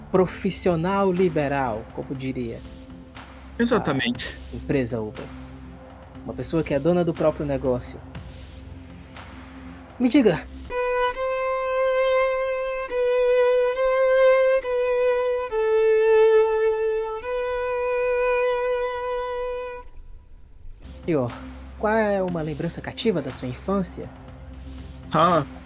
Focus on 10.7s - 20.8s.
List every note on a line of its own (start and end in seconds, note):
10.70 11.13 B4
11.15 12.89 C5
12.90 13.75 B4
13.75 14.62 C5
14.63 15.49 B4
15.49 17.22 A4
17.22 19.83 B4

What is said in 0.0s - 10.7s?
profissional liberal, como diria. Exatamente. Empresa Uber. Uma pessoa que é dona do próprio negócio. Me diga,